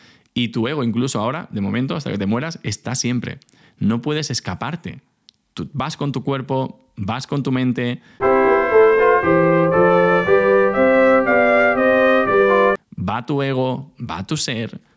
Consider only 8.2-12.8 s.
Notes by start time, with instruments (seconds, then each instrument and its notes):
8.20 tuba C4, trombone E4, horn G4, trumpet C5
8.46 tuba B3
8.70 tuba A3, horn A4
8.97 trombone F4, horn B4
9.22 tuba E3, trombone G4, horn C5
9.70 tuba F3, trombone A4, trumpet D5
10.25 tuba G3, trombone G4, horn B4
10.72 tuba C4, horn C5, trumpet E5
11.25 tuba B3, horn D5, trumpet F5
11.75 tuba C4, horn C5, trumpet D#5
12.26 tuba G3, horn B4, trumpet D5
12.48 trombone F4